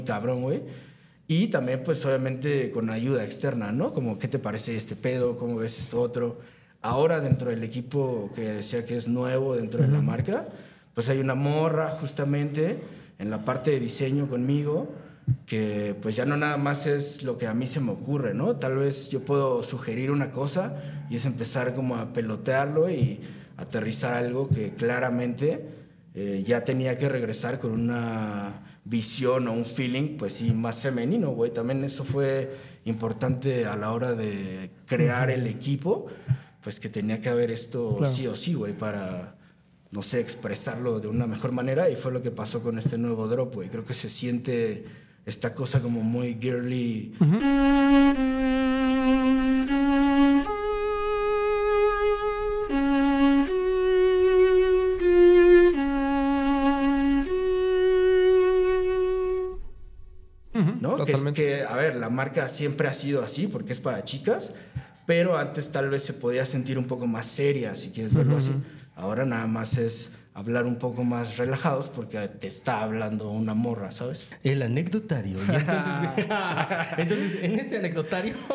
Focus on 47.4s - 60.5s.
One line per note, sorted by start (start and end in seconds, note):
47.40 48.15 C#4
48.15 49.66 C4
49.68 50.43 C#4
50.44 52.69 G#4
52.69 53.45 C#4
53.47 54.99 F#4
54.99 55.73 F4
55.73 57.25 C#4
57.26 59.53 F#4